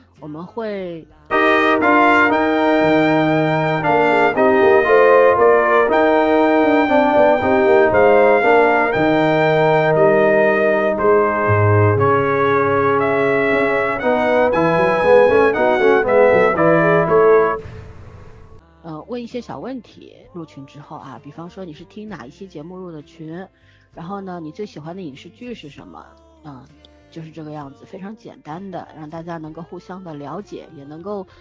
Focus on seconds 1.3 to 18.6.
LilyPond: <<
  \new Staff \with { instrumentName = "trumpet" } { \time 4/4 \tempo 4 = 118 dis''4 f''4 g''2~ | g''4 f''4 dis''2 | d''4 g''2.~ | g''4 f''2 g''4~ |
g''4 dis''2 c''4~ | c''4 cis''2 e''4~ | e''4 fis''4 gis''2 | fis''4 e''4 d''4 cis''4 | }
  \new Staff \with { instrumentName = "horn" } { \time 4/4 ais'1~ | ais'4. gis'8 g'4 c''4 | ais'2. d''4 | g'4 c''4 ais'2~ |
ais'2. gis'4~ | gis'1~ | gis'4 b'2. | fis'4 gis'8 a'8 b'8 gis'8 a'4 | }
  \new Staff \with { instrumentName = "trombone" } { \time 4/4 g'4 f'4 dis'2~ | dis'4 d'4 dis'4 f'4~ | f'4 dis'2 d'4 | dis'2 d'4 dis'4~ |
dis'1~ | dis'4 cis'2.~ | cis'4 dis'4 e'4 b8 cis'8 | dis'8 cis'8 b4 e'2 | }
  \new Staff \with { instrumentName = "tuba" } { \time 4/4 dis'4 d'4 dis'4 dis4~ | dis4 ais4 c'8 ais8 a4 | ais4 dis'4. d'8 c'8 b8 | c'8 ais8 gis4 ais4 dis4~ |
dis4 g2 gis4 | gis,4 cis2. | cis'4 b4 e8 fis8 gis8 a8 | b8 a8 gis8 fis8 e4 a4 | }
>>